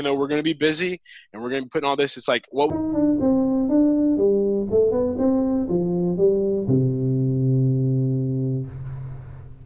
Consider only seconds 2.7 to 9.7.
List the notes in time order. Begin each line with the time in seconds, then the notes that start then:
2.70 D#4
2.93 D4
3.20 C4
3.68 D4
4.17 G3
4.70 A3
4.91 B3
5.18 C4
5.68 F3
6.17 G3
6.67 C3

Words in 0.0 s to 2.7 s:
though we're gonna be busy and we're gonna be putting all this, it's like, what